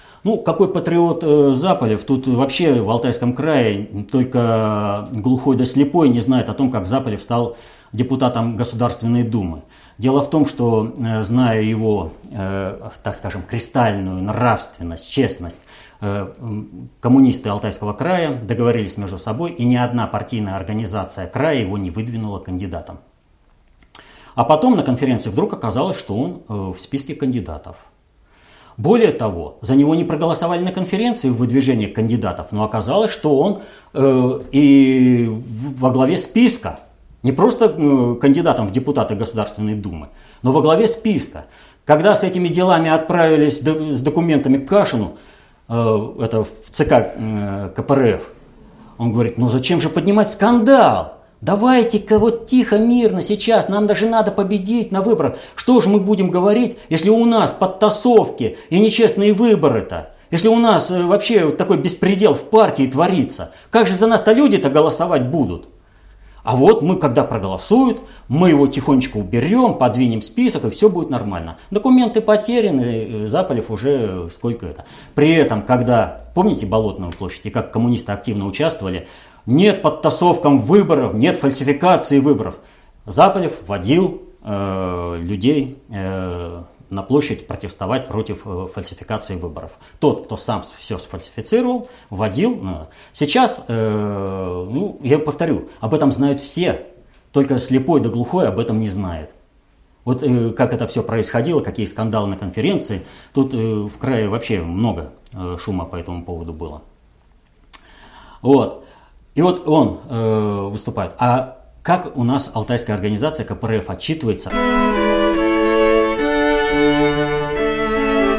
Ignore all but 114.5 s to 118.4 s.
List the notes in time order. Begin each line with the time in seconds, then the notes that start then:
114.50 G#3 B3 B4 E5
114.95 E4 D5
115.34 A3 A4 C#5
116.17 D4 F#5
116.72 D3
117.55 A3 E5
117.94 C#4
118.18 G4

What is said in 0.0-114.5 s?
Ну, какой патриот э, Заполев? Тут вообще в Алтайском крае только глухой да слепой не знает о том, как Заполев стал депутатом Государственной Думы. Дело в том, что, э, зная его, э, так скажем, кристальную нравственность, честность, э, коммунисты Алтайского края договорились между собой, и ни одна партийная организация края его не выдвинула кандидатом. А потом на конференции вдруг оказалось, что он в списке кандидатов. Более того, за него не проголосовали на конференции в выдвижении кандидатов, но оказалось, что он э, и во главе списка не просто кандидатом в депутаты Государственной Думы, но во главе списка. Когда с этими делами отправились с документами к Кашину, э, это в ЦК э, КПРФ, Он говорит, ну зачем же поднимать скандал? Давайте-ка вот тихо, мирно сейчас, нам даже надо победить на выборах. Что же мы будем говорить, если у нас подтасовки и нечестные выборы-то? Если у нас э, вообще такой беспредел в партии творится, как же за нас-то люди-то голосовать будут? А вот мы, когда проголосуют, мы его тихонечко уберем, подвинем список, и все будет нормально. Документы потеряны, э, Заполев уже сколько это. При этом, когда, помните Болотную площадь, и как коммунисты активно участвовали, нет подтасовкам выборов, нет фальсификации выборов. Заполев водил э, людей э, на площадь протестовать против э, фальсификации выборов. Тот, кто сам все сфальсифицировал, вводил. Ну, сейчас, э, ну, я повторю, об этом знают все, только слепой да глухой об этом не знает. Вот э, как это все происходило, какие скандалы на конференции, тут э, в крае вообще много э, шума по этому поводу было. Вот. И вот он э, выступает. А как у нас алтайская организация КПРФ отчитывается,